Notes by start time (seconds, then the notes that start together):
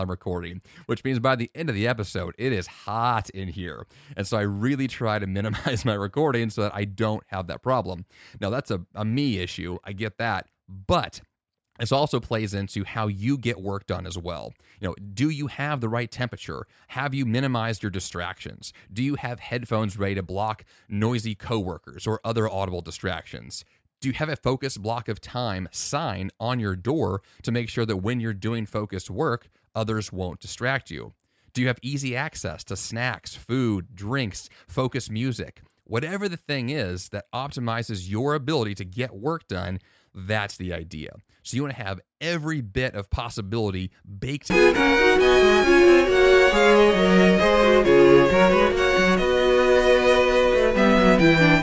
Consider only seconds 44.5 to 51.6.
44.50 B3 F4 G#4 G#5
44.73 A#3 C#4 A#4 F#5
44.96 D#4 F#4
45.18 B3 D#5 G#5
45.40 G#3
45.62 C#4 F4 C#5
45.85 C4
46.04 A#3 F#4
46.11 F#5
46.51 G#3 G#4 F5
46.75 D#5
46.93 F#3 A#4
47.39 G#3 G#4 C5
47.63 F#4
47.83 C#3 F4 G#4 C#5
48.30 F#3 F#4 A#4
48.50 G#3 B4
48.71 A#3 C#5 F#5
48.97 F#3
49.16 B3 B4 D#5
50.54 A3
50.74 G3 B3 E5
50.96 F#3
51.19 E3 E4 G5
51.39 D4